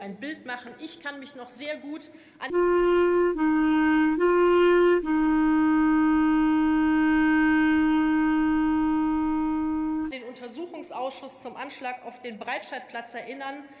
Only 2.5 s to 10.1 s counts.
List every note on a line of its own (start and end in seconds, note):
2.50 3.35 F4
3.35 4.17 D#4
4.17 5.01 F4
5.01 10.08 D#4